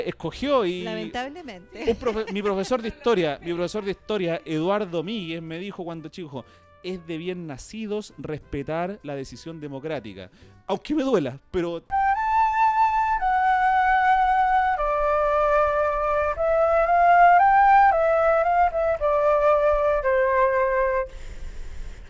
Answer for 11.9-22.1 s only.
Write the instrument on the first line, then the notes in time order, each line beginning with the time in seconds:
flute
11.90 G5
12.14 A5
13.19 F#5
14.77 D5
16.36 E5
16.86 F5
17.39 G5
17.91 E5
18.43 F5
18.71 E5
18.99 D5
20.03 C5